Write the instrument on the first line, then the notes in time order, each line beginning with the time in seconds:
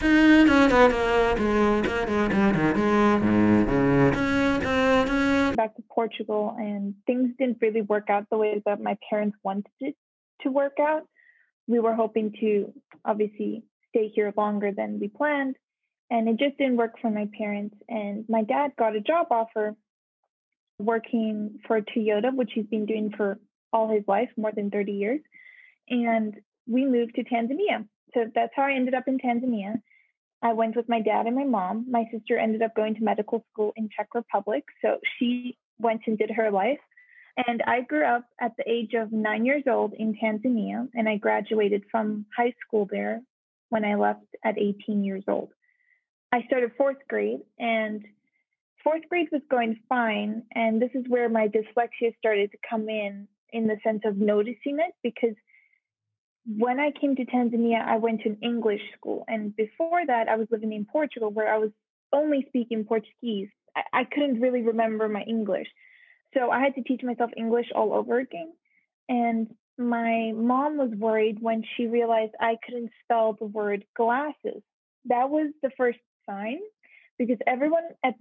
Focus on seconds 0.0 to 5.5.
cello
0.01 D#4
0.47 C#4
0.70 B3
0.90 A#3
1.37 G#3
1.86 A#3
2.07 G#3
2.32 G3
2.54 D#3
2.75 G#3
3.21 G#2
3.67 C#3
4.14 C#4
4.63 C4
5.07 C#4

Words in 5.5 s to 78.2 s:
back to Portugal and things didn't really work out the way that my parents wanted it to work out. We were hoping to obviously stay here longer than we planned. And it just didn't work for my parents. And my dad got a job offer working for Toyota, which he's been doing for all his life, more than 30 years. And we moved to Tanzania. So that's how I ended up in Tanzania. I went with my dad and my mom. My sister ended up going to medical school in Czech Republic. So she went and did her life. And I grew up at the age of nine years old in Tanzania, and I graduated from high school there when I left at 18 years old. I started fourth grade, and fourth grade was going fine. And this is where my dyslexia started to come in, in the sense of noticing it, because when I came to Tanzania, I went to an English school. And before that, I was living in Portugal, where I was only speaking Portuguese. I, I couldn't really remember my English. So I had to teach myself English all over again. And my mom was worried when she realized I couldn't spell the word glasses. That was the first sign because everyone at